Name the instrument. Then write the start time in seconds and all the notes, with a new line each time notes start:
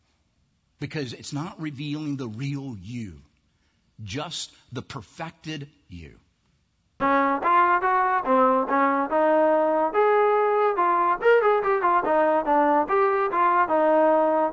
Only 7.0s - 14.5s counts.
trombone
7.00 C#4
7.43 F4
7.81 F#4
8.25 C4
8.69 C#4
9.10 D#4
9.93 G#4
10.76 F4
11.21 A#4
11.42 G#4
11.63 G4
11.82 F4
12.05 D#4
12.45 D4
12.88 G4
13.31 F4
13.68 D#4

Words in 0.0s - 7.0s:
Because it's not revealing the real you just the perfected you.